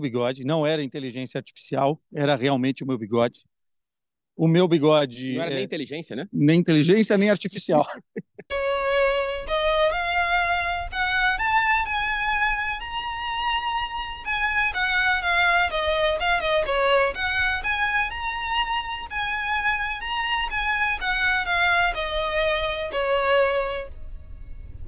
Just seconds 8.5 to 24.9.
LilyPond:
\new Staff \with { instrumentName = "violin" } { \time 4/4 \tempo 4 = 125 cis''2 dis''4 f''4~ | f''4 fis''4 a''4 gis''4~ | gis''4 ais''2. | gis''4 fis''4 f''4 dis''4 |
f''8 dis''8 cis''4 fis''4 gis''4 | ais''2 gis''2 | ais''4 gis''4 fis''4 f''4 | dis''2 cis''2 | }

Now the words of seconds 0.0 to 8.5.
o bigode, não era inteligência artificial, era realmente o meu bigode. O meu bigode. Não era é, nem inteligência, né? Nem inteligência, nem artificial.